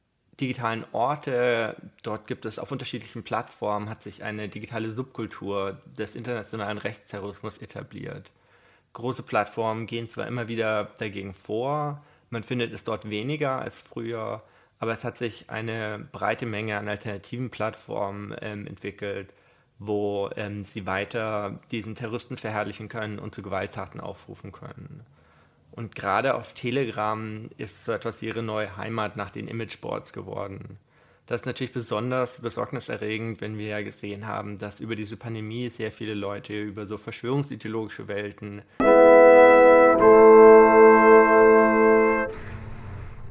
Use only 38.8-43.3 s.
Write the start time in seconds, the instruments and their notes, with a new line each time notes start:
38.80 tuba G#3, trombone B3, horn E4, trumpet E5
39.99 trombone A3, tuba A3, trumpet C5